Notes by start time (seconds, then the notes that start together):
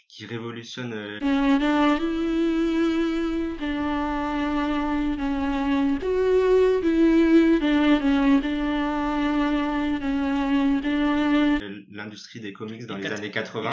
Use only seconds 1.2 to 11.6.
1.21 C#4
1.60 D4
1.98 E4
3.59 D4
5.18 C#4
6.01 F#4
6.82 E4
7.60 D4
8.00 C#4
8.42 D4
10.00 C#4
10.83 D4